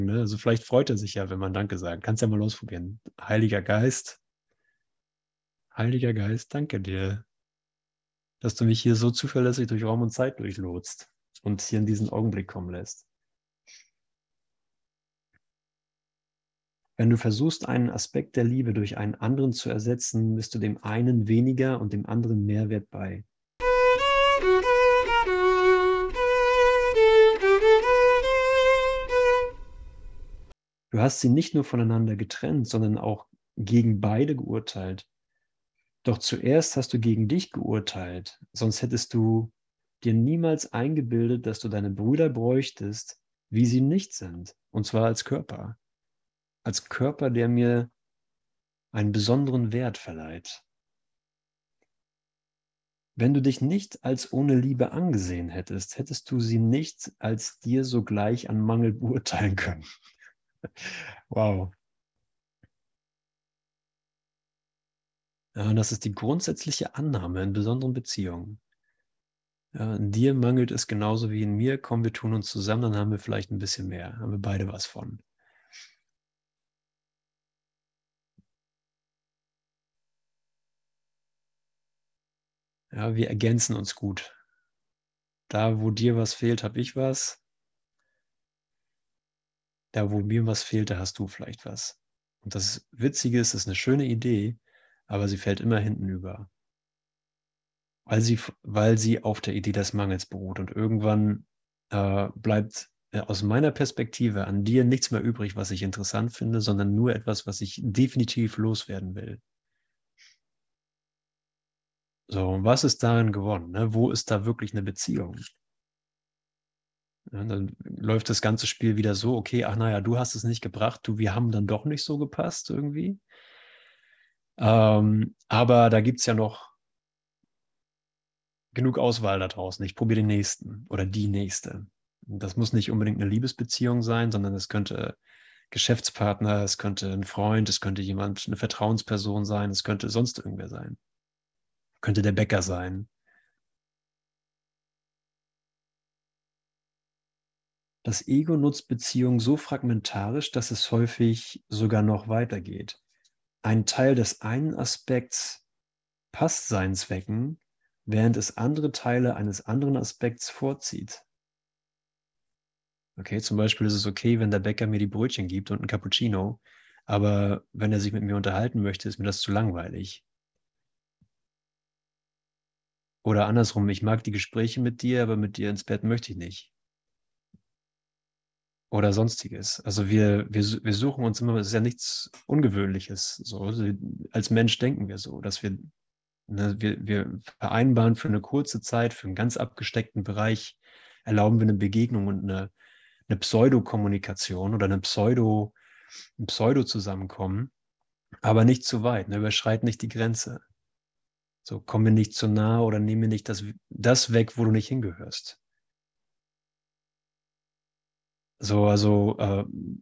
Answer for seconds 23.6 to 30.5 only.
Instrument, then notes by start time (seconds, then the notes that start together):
violin
23.60 B4
23.98 C#5
24.42 F#4
24.62 B4
25.06 A#4
25.25 F#4
26.14 B4
26.94 A4
27.40 G4
27.61 A4
27.82 B4
28.22 C5
29.08 B4